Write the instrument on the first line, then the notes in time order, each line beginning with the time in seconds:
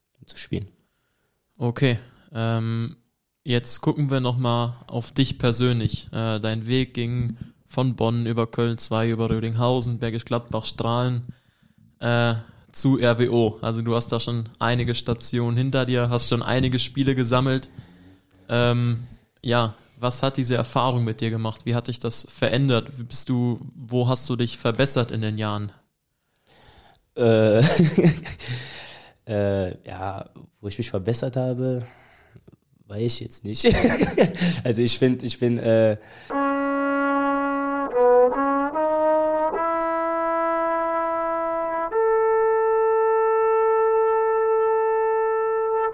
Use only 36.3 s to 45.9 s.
trombone
36.30 C#4
37.91 B3
38.34 C#4
38.73 D#4
39.54 E4
41.91 A4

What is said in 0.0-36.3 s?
und zu spielen. Okay. Ähm, jetzt gucken wir nochmal auf dich persönlich. Äh, dein Weg ging von Bonn über Köln 2, über Rödinghausen, Bergisch Gladbach, Strahlen äh, zu RWO. Also du hast da schon einige Stationen hinter dir, hast schon einige Spiele gesammelt. Ähm, ja, was hat diese Erfahrung mit dir gemacht? Wie hat dich das verändert? Bist du, wo hast du dich verbessert in den Jahren? Äh, äh, ja, wo ich mich verbessert habe, weiß ich jetzt nicht. also ich finde, ich bin äh,